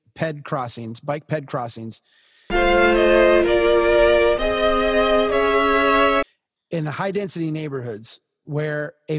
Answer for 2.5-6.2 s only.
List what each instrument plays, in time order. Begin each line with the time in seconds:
2.50 cello A3, viola F4, violin C5 F5
2.94 violin D#5
3.43 cello A#3, violin A#4 D5
4.38 cello C4, viola G#4, violin D#5
5.30 cello C#4, violin C#5 E5